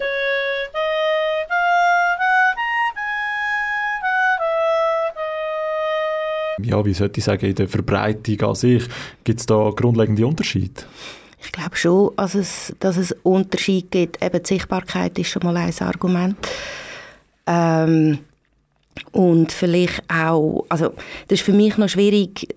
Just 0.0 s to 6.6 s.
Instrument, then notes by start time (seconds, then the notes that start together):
clarinet
0.00 C#5
0.73 D#5
1.49 F5
2.18 F#5
2.55 A#5
2.95 G#5
4.01 F#5
4.38 E5
5.15 D#5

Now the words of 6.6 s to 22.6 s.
ja, wie sollte ich sagen, in der Verbreitung an sich. Gibt es da grundlegende Unterschiede? Ich glaube schon, also es, dass es Unterschiede gibt. Eben die Sichtbarkeit ist schon mal ein Argument. Ähm, und vielleicht auch, also das ist für mich noch schwierig,